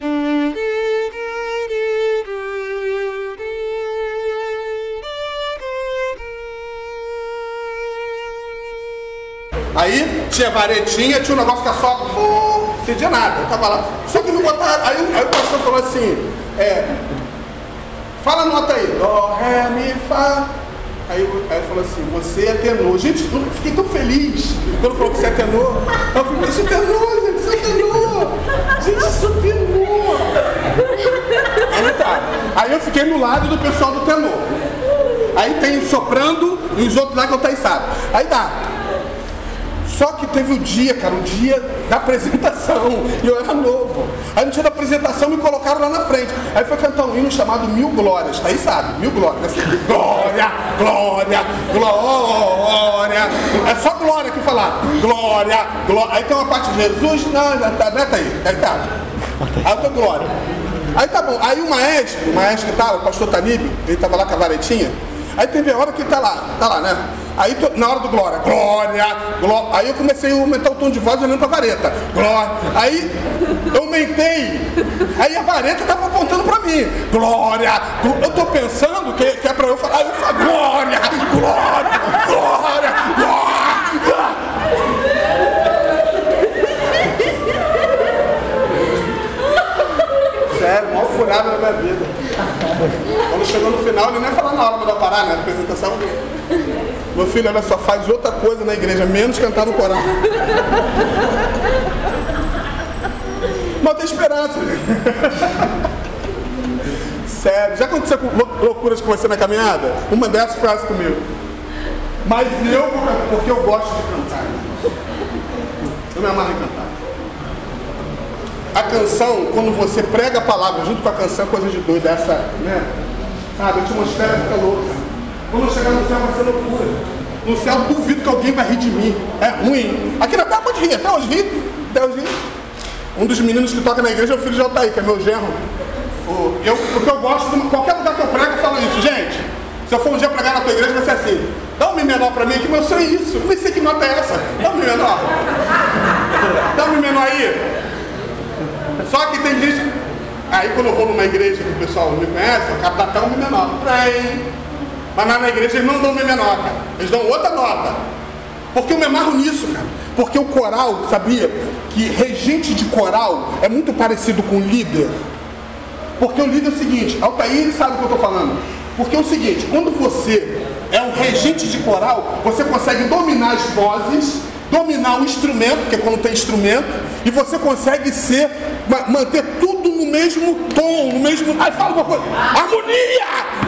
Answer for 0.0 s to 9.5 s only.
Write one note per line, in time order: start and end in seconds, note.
0.01 0.54 D4
0.54 1.10 A4
1.11 1.67 A#4
1.68 2.24 A4
2.25 3.37 G4
3.37 5.02 A4
5.02 5.58 D5
5.60 6.16 C5
6.17 9.51 A#4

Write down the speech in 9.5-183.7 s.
Aí tinha varetinha, tinha um negócio que sopa, uh, não entendia nada, eu tava lá. Só que não botaram, aí, aí o pastor falou assim, é, fala a nota aí, dó, ré, mi, fá. Aí aí falou assim, você é tenor. Gente, eu fiquei tão feliz quando falou que você é tenor. Eu falei, isso é tenor, gente, isso é tenor. Gente, isso é tenor. Aí tá. Aí eu fiquei no lado do pessoal do tenor. Aí tem soprando e os outros lá que eu tá sabe. Aí tá. Só que teve o dia, cara, o dia da apresentação. E eu era novo. Aí no dia da apresentação me colocaram lá na frente. Aí foi cantar um hino chamado Mil Glórias. Aí sabe, mil glórias. Glória, glória, glória. É só glória que falar. Glória, glória. Aí tem uma parte de Jesus. Não, já tá, neta aí. Aí tá. Aí eu tô glória. Aí tá bom. Aí o maestro, o maestro que tava, o pastor Tanib, ele tava lá com a varetinha. Aí teve a hora que tá lá, tá lá, né? Aí na hora do glória, glória, glória. Aí eu comecei a aumentar o tom de voz olhando pra vareta. Glória. Aí eu aumentei. Aí a vareta tava apontando pra mim. Glória. Eu tô pensando que, que é pra eu falar, eu falo, glória, glória, furada na minha vida. Quando chegou no final, ele nem falar na hora pra parar, né? A apresentação. Meu filho, ela só faz outra coisa na igreja, menos cantar no coral. Mas tem esperança. Sério, já aconteceu loucuras com você na caminhada? Uma dessas essa comigo. Mas eu vou cantar, porque eu gosto de cantar. Eu me amarro em cantar. A canção, quando você prega a palavra junto com a canção, é coisa de doido, essa, né? Sabe, a atmosfera fica louca. Quando eu chegar no céu vai ser loucura. No céu duvido que alguém vai rir de mim. É ruim. Aqui na terra pode rir, até hoje ri. Até hoje ri. Um dos meninos que toca na igreja é o filho de Altair, que é meu genro. O, eu, porque eu gosto, de, qualquer lugar que eu prego, eu falo isso. Gente, se eu for um dia pregar na tua igreja, vai ser assim. Dá um mi menor pra mim, que meu sonho é isso. Eu nem sei que nota é essa. Dá um mi menor. Dá um mi menor aí. Só que tem gente. Aí quando eu vou numa igreja que o pessoal me conhece, eu quero dar até um menor. Trem. Mas lá na igreja eles não dão mi menor, cara. Eles dão outra nota. Porque eu me amarro nisso, cara. Porque o coral, sabia? Que regente de coral é muito parecido com líder. Porque o líder é o seguinte, Altair ele sabe o que eu estou falando. Porque é o seguinte, quando você é um regente de coral, você consegue dominar as vozes, dominar o instrumento, que é quando tem instrumento, e você consegue ser, manter tudo no mesmo tom, no mesmo. Aí fala uma coisa, harmonia!